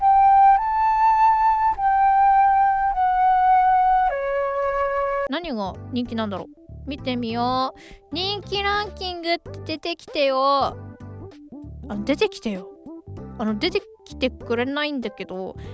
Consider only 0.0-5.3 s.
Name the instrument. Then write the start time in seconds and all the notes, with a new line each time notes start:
flute
0.00 G5
0.57 A5
1.76 G5
2.93 F#5
4.10 C#5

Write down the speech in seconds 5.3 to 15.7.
何が人気なんだろう見てみよう。人気ランキングって出てきてよ。あの出てきてよ。あの出てきてくれないんだけど